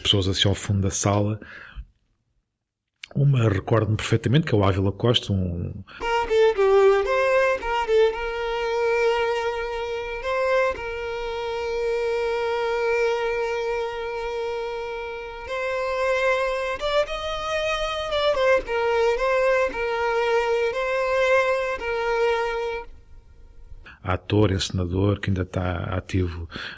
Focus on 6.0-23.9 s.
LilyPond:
\new Staff \with { instrumentName = "violin" } { \time 4/4 \tempo 4 = 114 ais'8 a'8 g'4 c''4 ais'8 a'8 | ais'1 | c''4 ais'2.~ | ais'1~ |
ais'2 c''2~ | c''8 d''8 dis''2 d''8 c''8 | ais'4 c''4 ais'2 | c''2 ais'2 | }